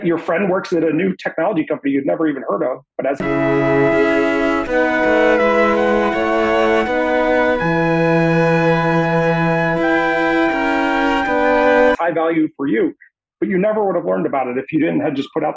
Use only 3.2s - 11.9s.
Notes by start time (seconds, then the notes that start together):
3.20 C#3 E4 G#4 E5
3.92 C#4
4.65 B3 D#4 B4 F#5
5.04 A3
5.38 G#3 E4 E5
5.76 F#5
6.13 A3 C#5
6.84 B3 D#4 B4
7.58 E3 E4 G#5
9.77 E4 G5
10.52 C#4 A#4
11.25 B3 D4 B4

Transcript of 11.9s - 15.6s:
high value for you. But you never would have learned about it if you didn't have just put out